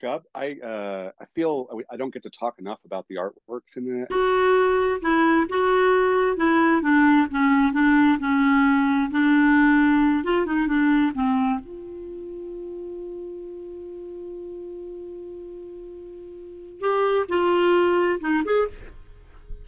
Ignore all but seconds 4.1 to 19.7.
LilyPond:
\new Staff \with { instrumentName = "clarinet" } { \time 4/4 \tempo 4 = 132 fis'2 e'4 fis'4~ | fis'4 e'4 d'4 cis'4 | d'4 cis'2 d'4~ | d'4. f'8 dis'8 d'4 c'8~ |
c'8 f'2.~ f'8~ | f'1~ | f'1 | g'4 f'2 dis'8 gis'8 | }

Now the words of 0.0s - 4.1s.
up. I uh, I feel I don't get to talk enough about the artworks in the